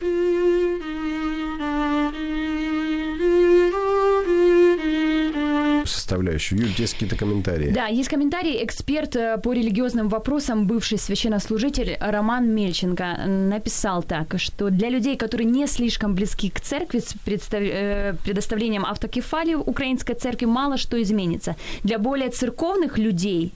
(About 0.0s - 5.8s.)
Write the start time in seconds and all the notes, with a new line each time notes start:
0.01 F4
0.80 D#4
1.59 D4
2.12 D#4
3.18 F4
3.71 G4
4.25 F4
4.77 D#4
5.33 D4